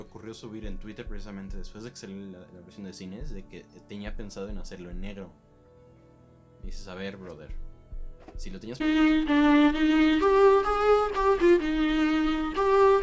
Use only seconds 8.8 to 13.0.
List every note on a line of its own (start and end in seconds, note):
8.80 9.26 D#4
9.27 9.73 D4
9.73 10.20 D#4
10.20 10.63 G4
10.63 11.10 G#4
11.15 11.38 G4
11.40 11.59 F4
11.59 12.53 D#4
12.55 13.02 G4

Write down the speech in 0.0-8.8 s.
ocurrió subir en Twitter precisamente después de que salió la, la versión de cines de que tenía pensado en hacerlo en negro. Y dices, a ver, brother, si lo tenías